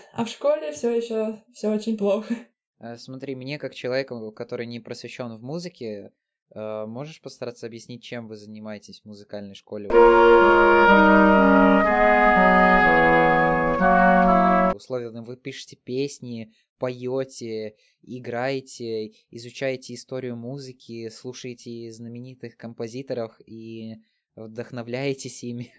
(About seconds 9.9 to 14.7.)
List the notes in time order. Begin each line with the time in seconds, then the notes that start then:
9.90 A#3 F4 A#4 C#5
10.40 G#3
10.86 G3 D#4 D#5
11.35 C#4
11.84 G#3 B3 G#4
12.34 F#3
12.82 E3 C#5
13.77 F#3 A#3 F#4
14.25 E4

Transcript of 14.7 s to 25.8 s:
Условно, вы пишете песни, поете, играете, изучаете историю музыки, слушаете знаменитых композиторов и вдохновляетесь ими.